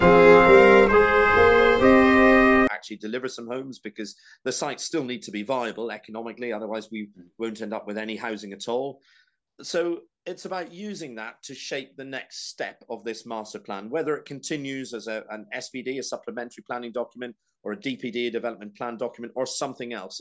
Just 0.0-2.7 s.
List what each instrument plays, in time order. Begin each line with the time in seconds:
0.00 tuba F3, trombone C4, viola G#4, trumpet F5
0.45 tuba G3, viola A#4
0.88 tuba G#3, trombone G#4, trumpet C5, viola C5
1.35 tuba A#3
1.79 tuba C4, trombone G4, trumpet D#5